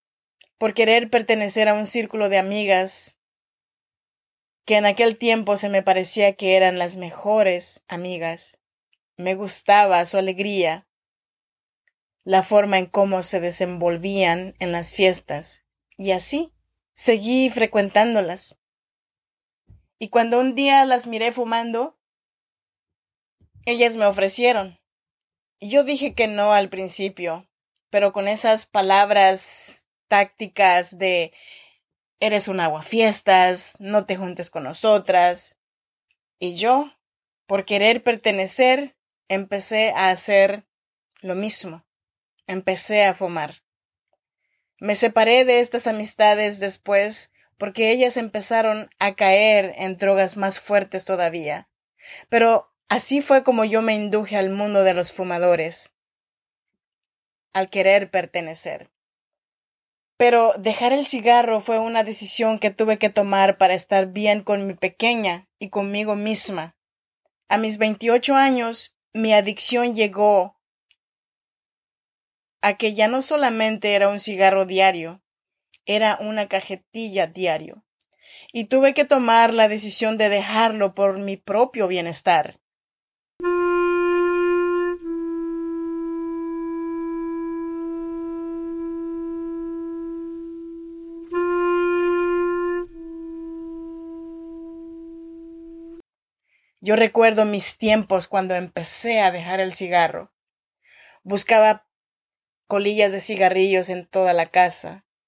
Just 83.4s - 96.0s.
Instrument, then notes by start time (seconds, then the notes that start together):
clarinet
83.40 F4
84.96 E4
91.31 F4
92.85 E4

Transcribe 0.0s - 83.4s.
Por querer pertenecer a un círculo de amigas que en aquel tiempo se me parecía que eran las mejores amigas. Me gustaba su alegría, la forma en cómo se desenvolvían en las fiestas, y así seguí frecuentándolas. Y cuando un día las miré fumando, ellas me ofrecieron. Y yo dije que no al principio, pero con esas palabras tácticas de eres un aguafiestas, no te juntes con nosotras. Y yo, por querer pertenecer, empecé a hacer lo mismo. Empecé a fumar. Me separé de estas amistades después porque ellas empezaron a caer en drogas más fuertes todavía. Pero así fue como yo me induje al mundo de los fumadores, al querer pertenecer. Pero dejar el cigarro fue una decisión que tuve que tomar para estar bien con mi pequeña y conmigo misma. A mis 28 años, mi adicción llegó a que ya no solamente era un cigarro diario, era una cajetilla diario. Y tuve que tomar la decisión de dejarlo por mi propio bienestar.